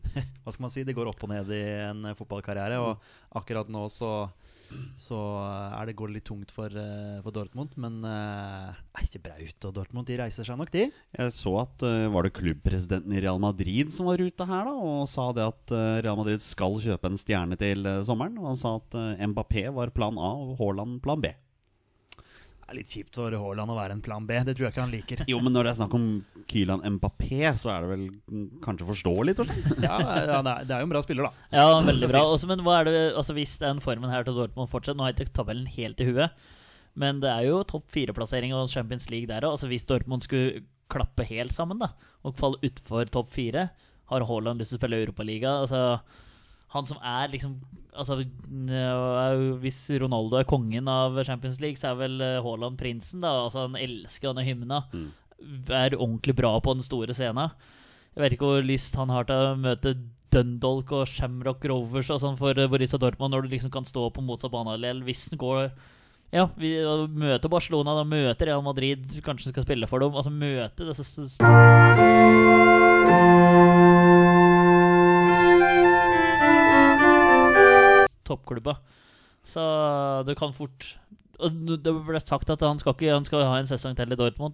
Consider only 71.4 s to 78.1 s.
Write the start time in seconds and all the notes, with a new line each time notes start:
71.40 A#2 D4 F4 A#4
71.93 A3 F4 C5 F5
73.07 F3 A5
75.27 F4
75.59 G5
75.83 A5
76.11 E4
76.39 D4 E4 E5
76.70 C#4
76.97 D4 F4 D5
77.26 C4
77.52 B3 G4 G5